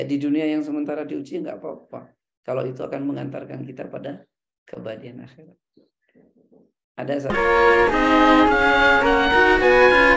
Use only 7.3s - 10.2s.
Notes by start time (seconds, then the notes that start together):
7.30 A#3 F4 A#4 C#5
7.88 C4 D#4 G#4 D#5
8.46 C#4 F5
9.01 A#3 A#4 F#5
9.33 D#4 F#4
9.60 B3 B4 G#5
9.91 C#4 F4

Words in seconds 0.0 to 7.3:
di dunia yang sementara diuji nggak apa-apa. Kalau itu akan mengantarkan kita pada keabadian akhirat. Ada